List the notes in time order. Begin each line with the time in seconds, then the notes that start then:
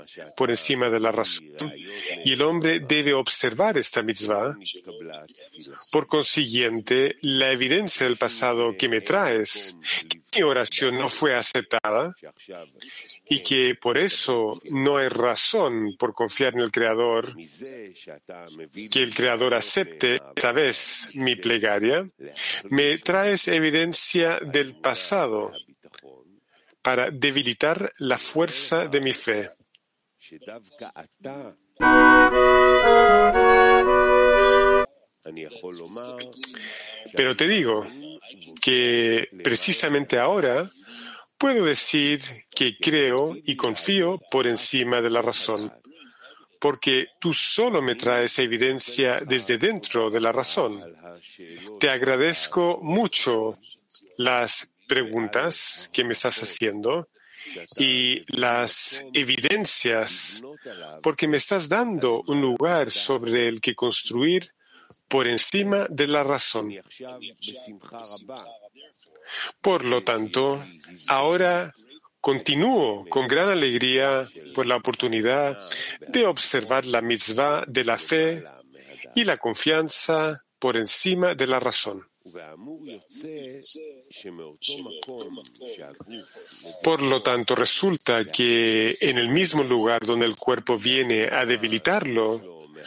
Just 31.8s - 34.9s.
31.80 B2 D#4 F#4 B4
32.29 B3 F#4 B4 D#5
32.81 A#3 G#4 F5
33.07 G#3
33.31 A#3 F#4 C#5 F#5
33.83 B3 B4 D5
34.33 G4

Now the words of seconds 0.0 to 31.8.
por encima de la razón, y el hombre debe observar esta mitzvah, por consiguiente, la evidencia del pasado que me traes, que mi oración no fue aceptada, y que por eso no hay razón por confiar en el Creador, que el Creador acepte esta vez mi plegaria, me traes evidencia del pasado para debilitar la fuerza de mi fe.